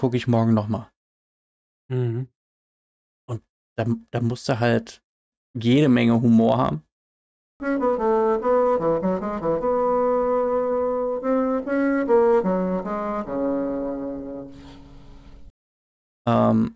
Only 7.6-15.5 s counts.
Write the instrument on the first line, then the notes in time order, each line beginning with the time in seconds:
bassoon
7.60 C#4
7.79 B3
7.97 A3
8.41 B3
8.79 E3
9.02 F#3
9.20 G#3
9.40 E3
9.59 B3
11.21 C4
11.65 C#4
12.06 A#3
12.42 F#3
12.84 G#3
13.25 C#3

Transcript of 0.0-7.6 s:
gucke ich morgen nochmal. Mhm. Da, da musst du halt jede Menge Humor haben.